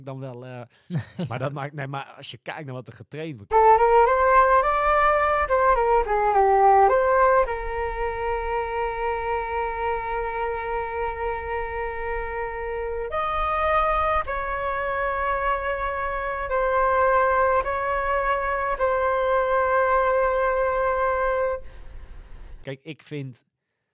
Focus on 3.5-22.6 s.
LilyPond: \new Staff \with { instrumentName = "flute" } { \time 4/4 \tempo 4 = 106 a'8 ais'8 c''4 d''4. c''8 | ais'8 gis'8 g'4 c''4 ais'4~ | ais'1~ | ais'1~ |
ais'4 dis''2 cis''4~ | cis''2. c''4~ | c''4 cis''2 c''4~ | c''1 | }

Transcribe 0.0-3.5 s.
dan wel... uh... maar, dat maakt, nee, maar als je kijkt naar wat er getraind wordt...